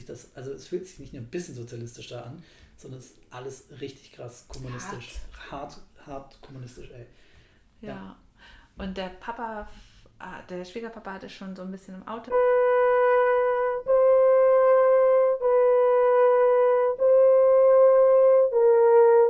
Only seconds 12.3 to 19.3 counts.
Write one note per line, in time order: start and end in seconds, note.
12.30 13.84 B4
13.86 15.40 C5
15.40 16.96 B4
16.99 18.52 C5
18.52 19.30 A#4